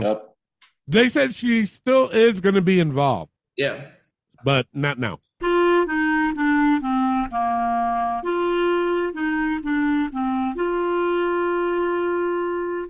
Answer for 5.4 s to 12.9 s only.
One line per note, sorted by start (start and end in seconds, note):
5.41 5.86 F4
5.86 6.33 D#4
6.34 6.80 D4
6.80 7.27 C4
7.31 8.23 A#3
8.23 9.13 F4
9.13 9.60 D#4
9.62 10.09 D4
10.12 10.55 C4
10.55 12.89 F4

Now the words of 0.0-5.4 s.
Yep. They said she still is going to be involved, yeah. but not now.